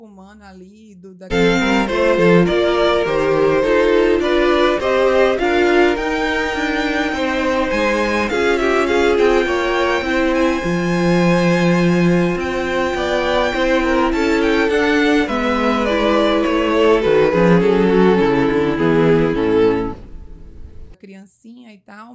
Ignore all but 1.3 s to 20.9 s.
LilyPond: <<
  \new Staff \with { instrumentName = "violin" } { \time 4/4 \tempo 4 = 103 f''4 c''4 d''4 c''4~ | c''4 d''4 dis''4 f''4 | g''2. gis''4 | f''8 e''8 f''8 g''2 gis''8~ |
gis''2. g''4~ | g''2 a''8 g''8 fis''4 | e''4 d''4 cis''4 b'4 | a'2 gis'4 a'4 | }
  \new Staff \with { instrumentName = "violin" } { \time 4/4 a'8 ais'8 c''8 a'8 ais'2 | a'4 b'4 c''4 ais'4~ | ais'2 c''2 | gis'8 g'8 gis'4 cis''4 c''4~ |
c''1 | d''4 c''8 ais'8 a'2 | b'2~ b'8 a'4 gis'8~ | gis'8 fis'8 e'2. | }
  \new Staff \with { instrumentName = "viola" } { \time 4/4 c'4 f'2 g'4 | f'2 g'4 f'4 | dis'1 | f'2. e'4 |
f'1~ | f'4 e'2 d'4 | b4 e'2 fis'8 cis'8~ | cis'2 b4 cis'4 | }
  \new Staff \with { instrumentName = "cello" } { \time 4/4 f8 g8 a8 f8 ais4 dis4 | dis'4 d'4 c'4 d'4 | dis'4 d'4 c'4 gis4 | cis'4. c'8 ais4 c'4 |
f2. c'4 | b4 c'4 cis'4 d'4 | gis2 a4 dis8 f8 | fis4 cis8 d8 e4 a,4 | }
>>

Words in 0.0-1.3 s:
humano ali do, da